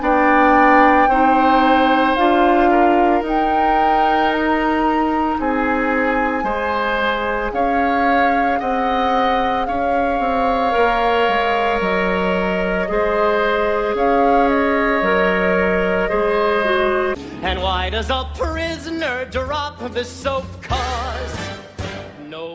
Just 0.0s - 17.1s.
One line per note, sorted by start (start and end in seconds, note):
0.00 1.07 B3
0.00 1.07 D4
0.00 1.09 D5
0.00 2.15 G5
1.07 2.14 C4
1.07 2.17 D#4
1.07 2.70 C5
2.15 3.21 D4
2.15 3.23 F4
2.15 3.22 F5
2.70 5.38 A#4
3.21 5.36 D#4
3.21 6.43 D#4
3.27 4.32 G5
4.32 5.39 A#5
5.39 6.43 C4
5.39 6.44 G#4
5.39 7.53 G#5
6.43 7.50 G#3
6.43 10.71 G#4
6.43 7.51 C5
7.52 8.59 C#4
7.52 8.59 C#5
7.52 8.60 F5
8.59 9.68 C4
8.59 9.66 D#5
8.59 9.65 F#5
9.65 10.19 C#4
9.65 12.88 C#5
9.65 11.79 F5
10.19 10.73 C4
10.71 11.28 A#3
10.71 12.85 A#4
11.28 11.80 G#3
11.80 12.87 F#3
11.80 13.95 D#5
12.88 13.94 G#3
12.88 15.02 G#4
12.88 13.96 C5
13.94 15.01 C#4
13.94 16.09 C#5
13.94 14.48 F5
14.48 17.15 D#5
15.01 16.08 F#3
15.01 16.09 A#4
16.09 17.15 G#3
16.09 16.63 G#4
16.09 17.15 C5
16.64 17.15 F#4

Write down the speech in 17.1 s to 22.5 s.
And why does a prisoner drop the soap? Cause no